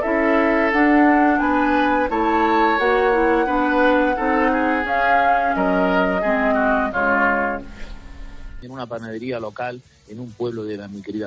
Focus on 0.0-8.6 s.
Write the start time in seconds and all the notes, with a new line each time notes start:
0.00 C#4 E4 A4 E5
0.72 D4 F#5
1.39 B3 B4 G#5
2.09 A3 E4 C#5 A5
2.78 A#3 F#4 F#5
3.12 E4
3.46 B3 D4 B4
4.16 C4 D#4 A4
4.52 G#4
4.82 C#4 F5
5.54 F#3 A#4 D#5
6.21 G#3 C4 G#4
6.54 F#4
6.92 C#3 G#3 F4 C#5